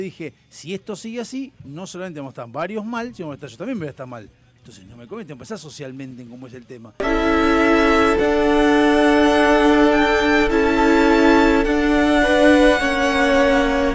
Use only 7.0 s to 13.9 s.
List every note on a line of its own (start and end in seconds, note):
7.00 8.15 C#4
7.00 8.18 E4
7.00 12.21 A4
7.00 8.17 E5
8.18 10.49 D4
8.18 10.50 D4
8.18 9.91 F#5
9.91 10.49 G5
10.49 11.64 C#4
10.49 11.65 E4
10.49 11.64 A5
11.64 12.80 D4
11.64 13.94 F#5
12.22 12.80 B4
12.80 13.94 A#3
12.80 13.94 C#4
12.80 13.94 C#5